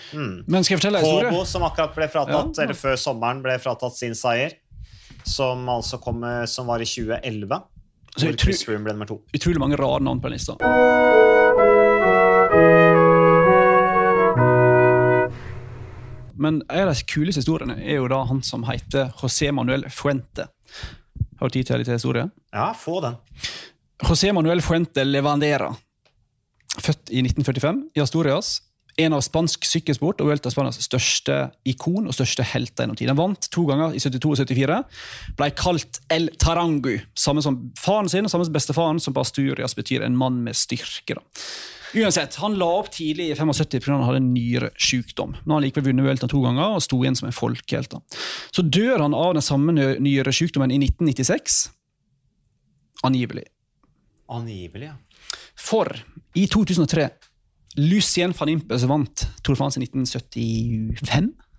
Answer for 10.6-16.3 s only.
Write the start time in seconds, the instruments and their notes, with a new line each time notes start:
10.60 tuba B3, trombone D#4, horn B4, trumpet F#5
11.10 tuba A3
11.57 tuba G#3, trombone E4, trumpet E5
12.00 tuba F#3, trombone F#4, horn A#4
12.49 tuba E3, trombone G#4, horn B4, trumpet D#5
12.94 trumpet C#5
13.43 tuba F#3, trombone F#4
13.91 horn A#4
14.15 trombone E4
14.34 tuba B2, trombone D#4, horn F#4, trumpet B4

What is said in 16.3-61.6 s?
Men en av de kuleste historiene er jo da han som heter José Manuel Fuente. Har du tid til litt historie? Ja, få den. José Manuel Fuente Levandera. Født i 1945 i Asturias. En av spansk sykkelsport og Vuelta Spanias største ikon og største helter gjennom tiden. Vant to ganger i 72 og 74. Ble kalt El Tarangu. Samme som faren sin samme som bestefaren, som på Asturias betyr en mann med styrke. da. Uansett, Han la opp tidlig i 75 pga. han hadde en nyresykdom. Men han har likevel vunnet Vuelta to ganger og sto igjen som en folkehelt. Så dør han av den samme ny- nyresykdommen i 1996. Angivelig. Angivelig, ja. For i 2003 Lucien van som vant Tour de France i 1975